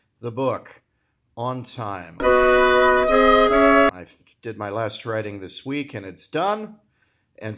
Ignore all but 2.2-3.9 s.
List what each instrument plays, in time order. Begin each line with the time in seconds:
2.20 bassoon B3, clarinet F#4, oboe B4, flute D#5
3.06 bassoon C4, clarinet G#4, oboe D#5
3.49 bassoon C#4, oboe C#5, flute E5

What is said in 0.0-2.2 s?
the book on time.